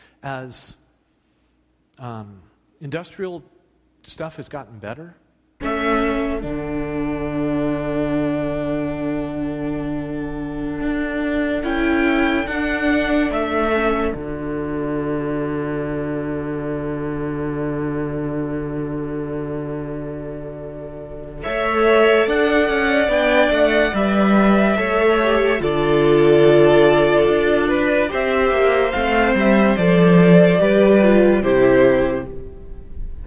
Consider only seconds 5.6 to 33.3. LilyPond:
<<
  \new Staff \with { instrumentName = "violin" } { \time 4/4 \tempo 4 = 72 e''4 fis''2.~ | fis''2.~ fis''16 g''8.~ | g''16 fis''4 e''4 d''4.~ d''16~ | d''1~ |
d''2. e''4 | fis''4 g''8 fis''8 e''2 | d''2. e''4 | f''8 e''8 d''2 c''4 | }
  \new Staff \with { instrumentName = "violin" } { \time 4/4 a'1~ | a'1~ | a'1~ | a'1~ |
a'2. cis''4 | d''2. cis''4 | a'2~ a'8 b'8 c''4~ | c''2 b'4 g'4 | }
  \new Staff \with { instrumentName = "viola" } { \time 4/4 cis'4 d'2.~ | d'2.~ d'16 e'8.~ | e'16 d'4. cis'8 fis'4.~ fis'16~ | fis'1~ |
fis'2. a'4~ | a'4 d'4 b'4 a'8 g'8 | f'2. g'4 | c'4 a'4 g'8 f'8 e'4 | }
  \new Staff \with { instrumentName = "cello" } { \time 4/4 a4 d2.~ | d2~ d16 d'4 cis'8.~ | cis'16 d'4 a4 d4.~ d16~ | d1~ |
d2. a4 | d'8 cis'8 b8 a8 g4 a4 | d2 d'4 c'8 ais8 | a8 g8 f4 g4 c4 | }
>>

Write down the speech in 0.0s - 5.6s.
as um, industrial stuff has gotten better,